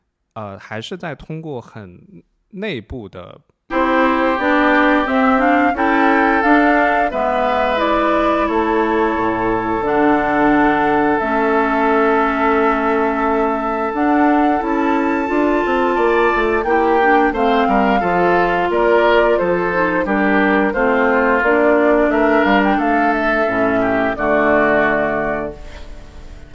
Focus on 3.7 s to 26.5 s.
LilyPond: <<
  \new Staff \with { instrumentName = "flute" } { \time 4/4 \tempo 4 = 88 c''4 d''4 e''8 f''8 g''4 | f''4 e''4 d''4 cis''4~ | cis''4 fis''2 e''4~ | e''2. fis''4 |
a''2. g''4 | f''2 d''4 c''4 | ais'4 c''4 d''4 e''8 f''16 g''16 | f''8 e''4. d''2 | }
  \new Staff \with { instrumentName = "oboe" } { \time 4/4 g'2. a'4~ | a'4 b'2 a'4~ | a'1~ | a'1~ |
a'2 d''4 g'4 | c''8 ais'8 a'4 ais'4 a'4 | g'4 f'2 ais'4 | a'4. g'8 fis'2 | }
  \new Staff \with { instrumentName = "clarinet" } { \time 4/4 e'4 d'4 c'8 d'8 e'4 | d'4 b4 e'2~ | e'4 d'2 cis'4~ | cis'2. d'4 |
e'4 f'2 e'8 d'8 | c'4 f'2~ f'8 dis'8 | d'4 c'4 d'2~ | d'4 cis'4 a2 | }
  \new Staff \with { instrumentName = "bassoon" } { \time 4/4 c'4 b4 c'4 cis'4 | d'4 gis2 a4 | a,4 d2 a4~ | a2. d'4 |
cis'4 d'8 c'8 ais8 a8 ais4 | a8 g8 f4 ais4 f4 | g4 a4 ais4 a8 g8 | a4 a,4 d2 | }
>>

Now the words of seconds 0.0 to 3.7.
呃，还是在通过很内部的